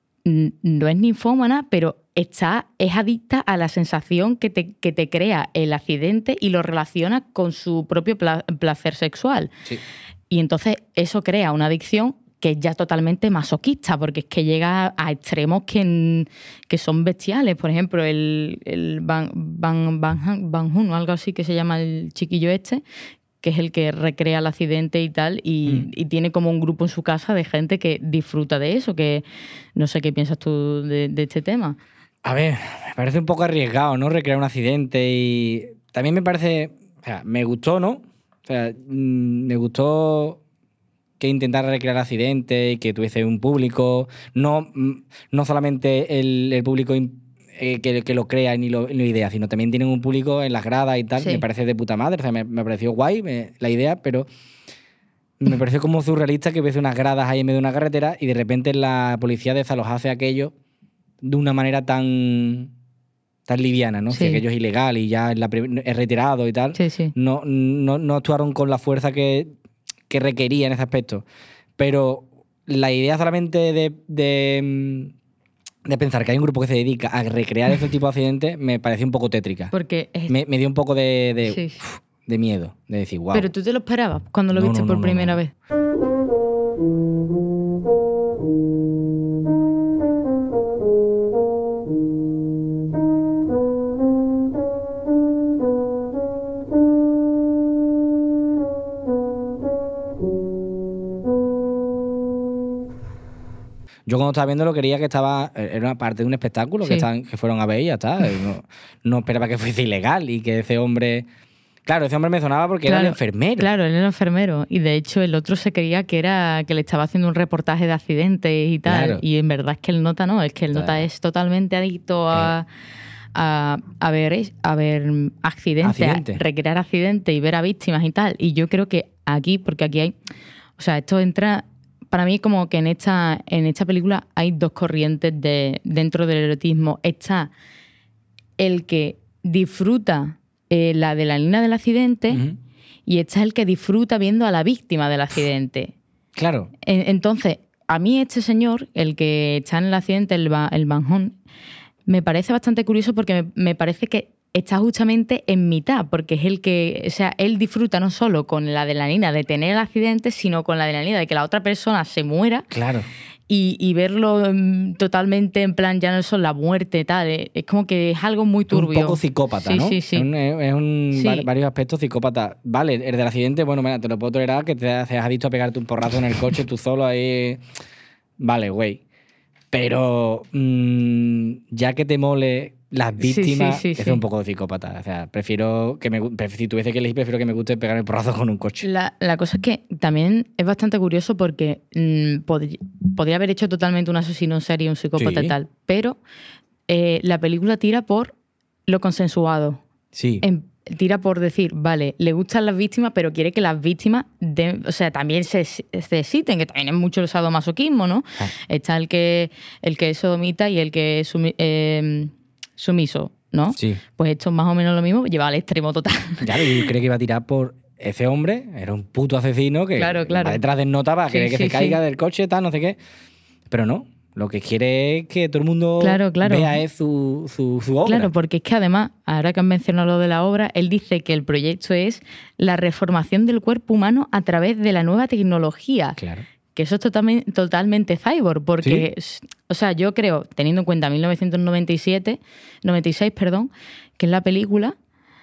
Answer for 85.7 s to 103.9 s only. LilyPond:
\new Staff \with { instrumentName = "tuba" } { \time 4/4 \tempo 4 = 112 d'8 c'8 ais4 e4 f4 | ais4 dis2 dis'4 | d'8 c'8 ais8 gis4 ais4 dis8~ | dis4. dis'4 b4 c'8~ |
c'8 cis'4 d'4 b4 cis'8~ | cis'8 d'2.~ d'8 | cis'4 b4 cis'4 fis4~ | fis4 b2. | }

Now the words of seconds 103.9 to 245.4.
Yo cuando estaba viendo lo quería que estaba. Era una parte de un espectáculo Sí. que, estaban, que fueron a ver y ya está. No, no esperaba que fuese ilegal y que ese hombre. Claro, ese hombre me sonaba porque era el enfermero. Claro, él era enfermero. Y de hecho el otro se creía que era que le estaba haciendo un reportaje de accidentes y tal. Claro. Y en verdad es que el nota no, es que el nota es totalmente adicto a, a, a ver, a ver accidentes, a Accidentes. recrear accidentes y ver a víctimas y tal. Y yo creo que aquí, porque aquí hay. O sea, esto entra. Para mí, como que en esta, en esta película hay dos corrientes de, dentro del erotismo. Está el que disfruta eh, la adrenalina del accidente y está el que disfruta viendo a la víctima del accidente. Claro. En- Entonces, a mí este señor, el que está en el accidente, el, Ba- el Van Horn, me parece bastante curioso porque me, me parece que está justamente en mitad, porque es el que, o sea, él disfruta no solo con la adrenalina de tener el accidente, sino con la adrenalina de que la otra persona se muera Claro. y, y verlo totalmente en plan, ya no son la muerte, tal. Es como que es algo muy turbio. Un poco psicópata, sí, ¿no? Sí, sí, Es un, es un- Sí. va- varios aspectos psicópata. Vale, el del accidente, bueno, mira, te lo puedo tolerar que te seas adicto a pegarte un porrazo en el coche tú solo ahí. Vale, güey. Pero mm, ya que te mole las Sí, sí, víctimas, sí, es un poco de psicópata. O sea, prefiero que me si tuviese que elegir, prefiero que me guste pegar el porrazo con un coche. La, la cosa es que también es bastante curioso porque mm, podría haber hecho totalmente un asesino en serie, un psicópata y tal, pero eh, la película tira por lo consensuado. Sí. En- tira por decir, vale, le gustan las víctimas, pero quiere que las víctimas den- o sea, también se, se exciten, que también es mucho el sadomasoquismo, ¿no? Ah. Está el que, el que es sodomita y el que es sumi- eh, sumiso, ¿no? Sí. Pues esto es más o menos lo mismo, lleva al extremo total. Claro, yo creo que iba a tirar por ese hombre, era un puto asesino que Claro, claro. va detrás del nota para Sí, querer que sí, se caiga del coche, tal, no sé qué. Pero no, lo que quiere es que todo el mundo Claro, claro. vea es su, su, su obra. Claro, porque es que además, ahora que han mencionado lo de la obra, él dice que el proyecto es la reformación del cuerpo humano a través de la nueva tecnología. Claro. Que eso es totalmente, totalmente cyborg, porque, o sea, yo creo, teniendo en cuenta 1997, 96, perdón, que es la película,